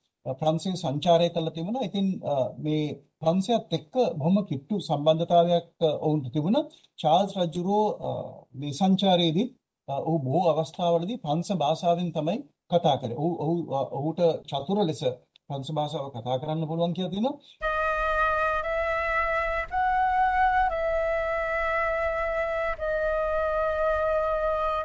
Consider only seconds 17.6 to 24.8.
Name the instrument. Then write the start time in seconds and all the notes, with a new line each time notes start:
flute
17.61 D#5
18.63 E5
19.70 F#5
20.69 E5
22.77 D#5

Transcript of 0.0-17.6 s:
ප්‍රංශය සංචාරය කළා තිබුණා. ඉතින් මේ ප්‍රංශයත් එක්ක බොහොම කිට්ටු සම්බන්ධතාවයක් ඔවුන්ට තිබුණා. චාල්ස් රජුරෝ මේ සංචාරයේදී ඔහු බොහෝ අවස්ථාවලදී ප්‍රංශ භාෂාවෙන් තමයි කතා කරේ. ඔහු ඔහු ඔහුට චතුර ලෙස ප්‍රංශ භාෂාව කතා කරන්න පුළුවන් කියලා තියෙනවා.